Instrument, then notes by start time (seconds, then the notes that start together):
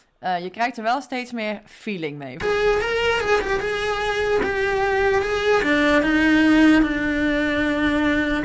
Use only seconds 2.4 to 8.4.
cello
2.41 G#4
2.81 A#4
3.20 G#4
3.41 G4
3.60 G#4
4.42 G4
5.22 G#4
5.63 D4
6.02 D#4
6.82 D4